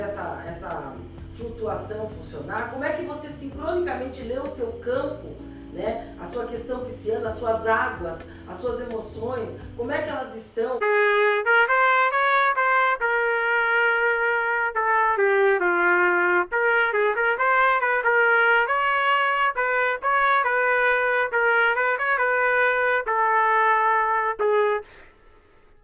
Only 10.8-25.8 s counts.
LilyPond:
\new Staff \with { instrumentName = "trumpet" } { \time 4/4 \tempo 4 = 137 gis'4. ais'8 c''4 cis''4 | c''4 ais'2.~ | ais'4 a'4 g'4 f'4~ | f'4 ais'4 gis'8 ais'8 c''4 |
b'8 ais'4. cis''2 | b'4 cis''4 b'2 | ais'4 b'8 cis''8 b'2 | a'2. gis'4 | }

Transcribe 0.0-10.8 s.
essa, essa flutuação funcionar, como é que você sincronicamente lê o seu campo né? A sua questão pisciana, as suas águas, as suas emoções, como é que elas estão,